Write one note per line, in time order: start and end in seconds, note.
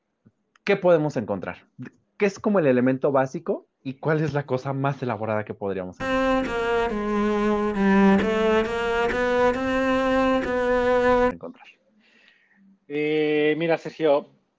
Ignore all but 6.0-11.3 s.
6.00 6.44 C4
6.46 6.89 A#3
6.89 7.74 G#3
7.74 8.18 G3
8.21 8.65 A3
8.65 9.09 A#3
9.11 9.54 B3
9.54 10.42 C4
10.44 11.31 B3